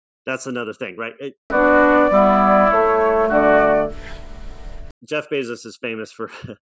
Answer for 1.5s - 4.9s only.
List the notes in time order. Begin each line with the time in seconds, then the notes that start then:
1.50 B3 D4 F#4 D5
2.10 G3 B3 E4
2.69 A3 C#5
3.28 D3 F#4 D5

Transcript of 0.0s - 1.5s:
that's another thing, right? It,